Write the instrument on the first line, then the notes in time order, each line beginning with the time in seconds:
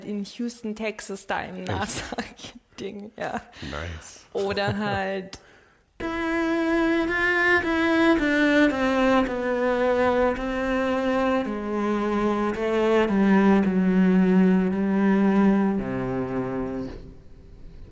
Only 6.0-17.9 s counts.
cello
6.00 E4
7.08 F4
7.63 E4
8.19 D4
8.70 C4
9.26 B3
10.36 C4
11.45 G#3
12.55 A3
13.08 G3
13.65 F#3
14.71 G3
15.78 C3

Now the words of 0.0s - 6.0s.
in Houston, Texas, da im NASA-Ding. Ja. Nice. Oder halt